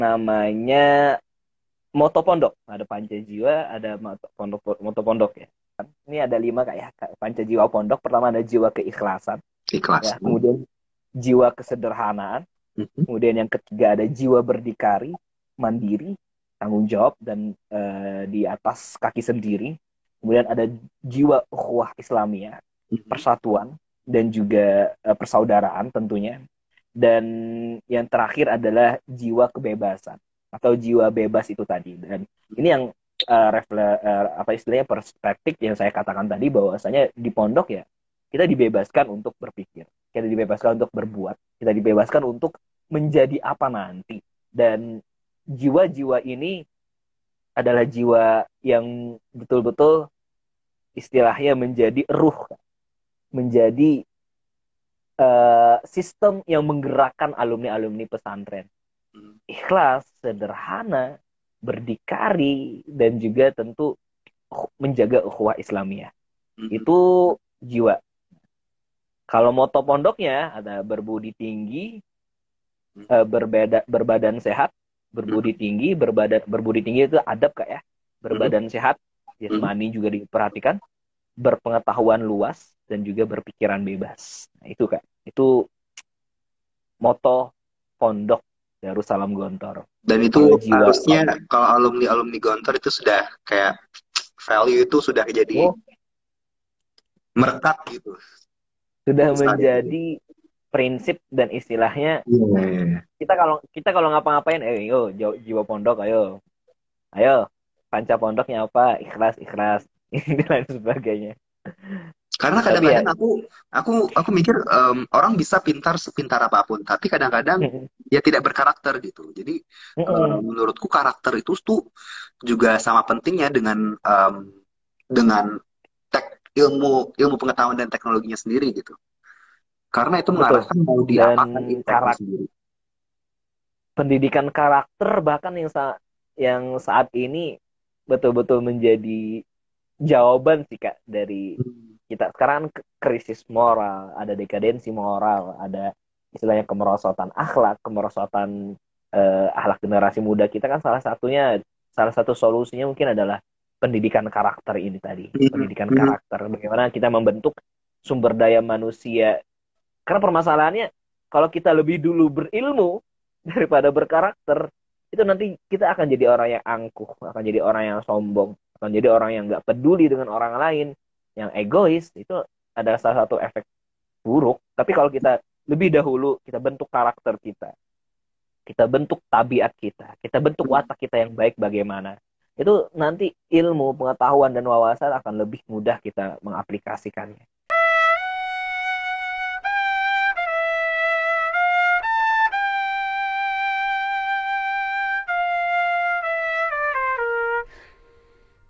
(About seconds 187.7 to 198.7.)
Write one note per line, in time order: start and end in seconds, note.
187.70 188.16 E5
188.16 189.60 F#5
189.63 190.35 G5
190.35 190.46 F5
190.46 191.53 E5
191.53 192.01 F5
192.02 192.50 A5
192.51 195.27 G5
195.27 196.22 F5
196.22 196.70 E5
196.70 196.94 D5
196.94 197.17 C5
197.17 197.65 A#4